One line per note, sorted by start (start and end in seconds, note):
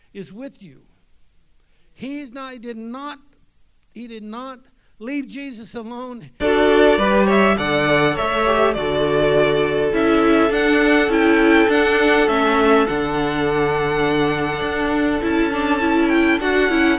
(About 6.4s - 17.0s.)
6.40 6.97 D4
6.40 6.99 F#4
6.40 6.98 A4
6.40 7.26 D5
6.97 7.56 G3
6.97 7.57 G4
6.97 7.26 B4
7.26 7.55 C#5
7.26 7.57 E5
7.57 8.17 D3
7.57 8.45 A4
7.57 8.15 D5
7.57 8.16 F#5
8.15 8.76 A3
8.15 8.74 C#5
8.15 8.73 E5
8.46 8.75 G4
8.73 9.93 D3
8.73 9.92 F#4
8.73 16.98 A4
8.73 9.91 D5
9.92 10.50 C#4
9.92 10.50 E4
9.92 10.52 E5
10.50 11.07 D4
10.50 11.09 D4
10.50 11.11 F#5
11.07 11.66 C#4
11.07 11.68 E4
11.07 11.70 G5
11.68 12.27 D4
11.68 12.28 F#5
12.27 12.86 A3
12.27 12.86 C#4
12.27 12.86 E5
12.86 14.60 D3
12.86 15.21 D4
12.86 15.21 F#5
14.60 15.19 D4
15.21 16.40 C#4
15.21 15.51 E4
15.21 16.08 A5
15.51 15.80 D4
15.80 16.39 E4
16.08 16.38 G5
16.40 16.69 D4
16.40 16.70 F#4
16.40 16.98 F#5
16.69 16.98 C#4
16.69 16.98 E4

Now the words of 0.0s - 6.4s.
is with you. He's not, he did not, he did not leave Jesus alone.